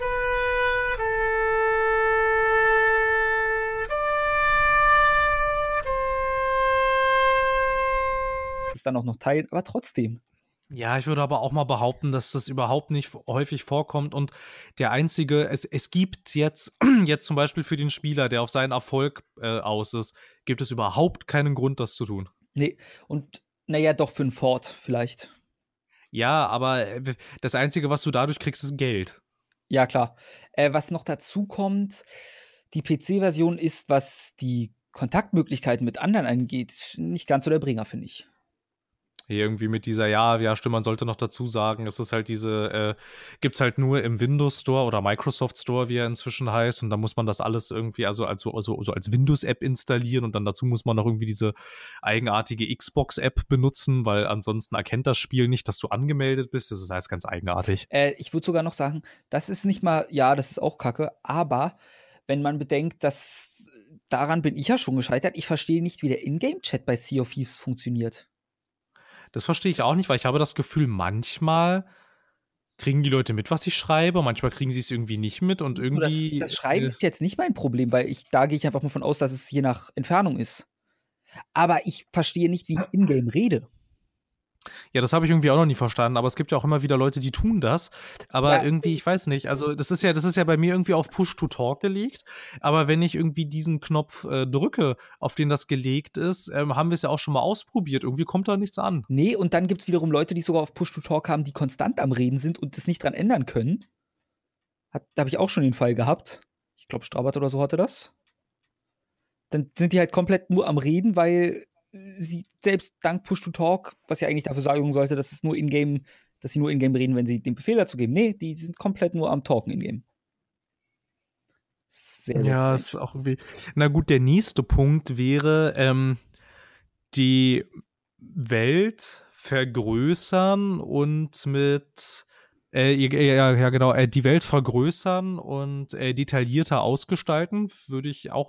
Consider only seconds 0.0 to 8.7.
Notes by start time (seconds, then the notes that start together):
0.00 B4
0.98 A4
3.89 D5
5.84 C5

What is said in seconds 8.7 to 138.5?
es dann auch noch teilen, aber trotzdem. Ja, ich würde aber auch mal behaupten, dass das überhaupt nicht häufig vorkommt und der einzige, es, es gibt jetzt, jetzt zum Beispiel für den Spieler, der auf seinen Erfolg äh, aus ist, gibt es überhaupt keinen Grund, das zu tun. Nee, und naja, doch für einen Ford vielleicht. Ja, aber äh, das Einzige, was du dadurch kriegst, ist Geld. Ja, klar. Äh, was noch dazu kommt, die PC-Version ist, was die Kontaktmöglichkeiten mit anderen angeht, nicht ganz so der Bringer, finde ich. Irgendwie mit dieser, ja, ja, stimmt, man sollte noch dazu sagen, es ist halt diese, äh, gibt's halt nur im Windows Store oder Microsoft Store, wie er inzwischen heißt, und da muss man das alles irgendwie, also, also, also, also als Windows-App installieren und dann dazu muss man noch irgendwie diese eigenartige Xbox-App benutzen, weil ansonsten erkennt das Spiel nicht, dass du angemeldet bist. Das ist heißt ganz eigenartig. Äh, ich würde sogar noch sagen, das ist nicht mal, ja, das ist auch kacke, aber wenn man bedenkt, dass daran bin ich ja schon gescheitert. Ich verstehe nicht, wie der Ingame-Chat bei Sea of Thieves funktioniert. Das verstehe ich auch nicht, weil ich habe das Gefühl, manchmal kriegen die Leute mit, was ich schreibe, manchmal kriegen sie es irgendwie nicht mit und irgendwie. Das, das Schreiben äh, ist jetzt nicht mein Problem, weil ich, da gehe ich einfach mal von aus, dass es je nach Entfernung ist. Aber ich verstehe nicht, wie ich in-game rede. Ja, das habe ich irgendwie auch noch nie verstanden, aber es gibt ja auch immer wieder Leute, die tun das. Aber ja. irgendwie, ich weiß nicht, also das ist ja, das ist ja bei mir irgendwie auf Push to Talk gelegt. Aber wenn ich irgendwie diesen Knopf äh, drücke, auf den das gelegt ist, ähm, haben wir es ja auch schon mal ausprobiert. Irgendwie kommt da nichts an. Nee, und dann gibt's wiederum Leute, die sogar auf Push to Talk haben, die konstant am Reden sind und das nicht dran ändern können. Hat, da habe ich auch schon den Fall gehabt. Ich glaube, Strabert oder so hatte das. Dann sind die halt komplett nur am Reden, weil sie selbst dank Push-to-Talk, was ja eigentlich dafür sorgen sollte, dass es nur in-game, dass sie nur in-game reden, wenn sie den Befehl dazu geben. Nee, die sind komplett nur am Talken in-game. Sehr, sehr ja, ist auch irgendwie. Na gut, der nächste Punkt wäre, ähm, die Welt vergrößern und mit äh, ja, ja, genau, äh, die Welt vergrößern und äh, detaillierter ausgestalten, würde ich auch